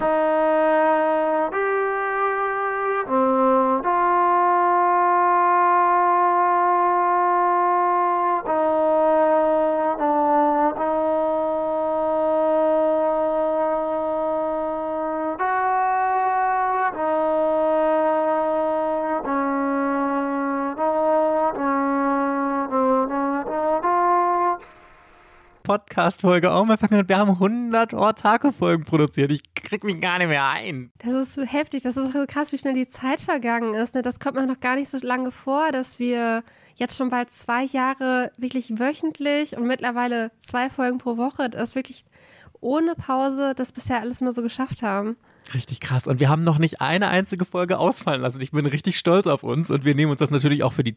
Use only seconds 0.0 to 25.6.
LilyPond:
\new Staff \with { instrumentName = "trombone" } { \time 4/4 \tempo 4 = 78 dis'2 g'2 | c'4 f'2.~ | f'2. dis'4~ | dis'4 d'4 dis'2~ |
dis'1 | fis'2 dis'2~ | dis'4 cis'2 dis'4 | cis'4. c'8 cis'8 dis'8 f'4 | }